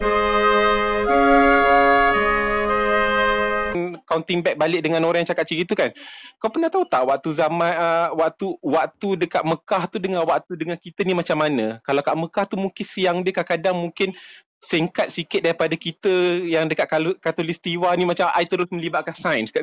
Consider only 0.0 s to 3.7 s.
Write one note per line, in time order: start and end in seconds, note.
0.00 1.08 G#3
0.00 3.75 G#4
0.00 1.08 C5
0.00 1.05 D#5
1.05 1.61 C#4
1.05 2.68 C#5
1.05 2.12 F5
1.62 2.14 C#3
2.12 3.75 G#3
2.12 3.73 D#5
2.68 3.75 C5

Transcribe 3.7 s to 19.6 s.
counting back balik dengan orang yang cakap macam itu kan. Kau pernah tahu tak waktu zaman uh, waktu waktu dekat Mekah tu dengan waktu dengan kita ni macam mana? Kalau kat Mekah tu mungkin siang dia kadang-kadang mungkin singkat sikit daripada kita yang dekat Kalu- Katulistiwa ni macam I terus melibatkan sains kat